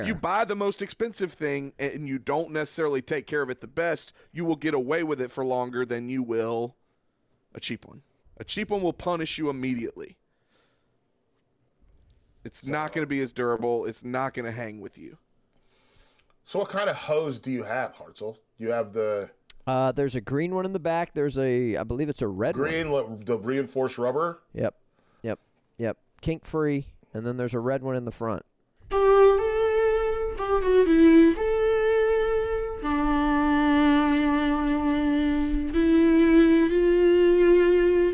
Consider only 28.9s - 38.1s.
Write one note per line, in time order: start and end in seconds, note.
28.91 29.38 G4
29.38 30.36 A4
30.37 30.62 G4
30.62 30.86 F#4
30.86 31.34 E4
31.36 32.82 A4
32.82 35.74 D4
35.74 36.70 E4
36.70 38.13 F4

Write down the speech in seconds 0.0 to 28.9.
you buy the most expensive thing and you don't necessarily take care of it the best, you will get away with it for longer than you will a cheap one. A cheap one will punish you immediately. It's not going to be as durable. It's not going to hang with you. So what kind of hose do you have, Hartzell? You have the Uh, there's a green one in the back. There's a, I believe it's a red one. green, lo- the reinforced rubber. Yep, yep, yep. Kink free, and then there's a red one in the front.